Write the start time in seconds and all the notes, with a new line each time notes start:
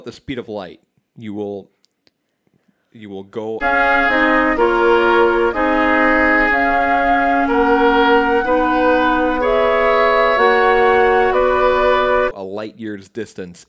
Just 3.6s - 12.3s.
3.60 C#4 G#4 F5
4.08 C4 D#4 D#5
4.56 A#3 F4 A#4 C#5
5.52 C4 D#4 G#4 D#5
6.49 C#4 F5
7.47 A#3 A#4 F#5
8.43 B3 D#4 B4
9.40 G#4 C#5 E5
10.36 A#3 F#4 F#5
11.31 B3 B4 D5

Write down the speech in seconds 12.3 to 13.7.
a light year's distance